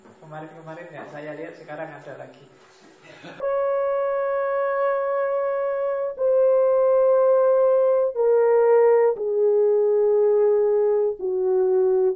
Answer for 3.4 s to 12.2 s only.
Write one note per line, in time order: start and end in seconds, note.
3.40 6.15 C#5
6.17 8.15 C5
8.15 9.15 A#4
9.16 11.16 G#4
11.19 12.15 F#4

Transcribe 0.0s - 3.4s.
kemarin-kemarin ya saya lihat sekarang ada lagi.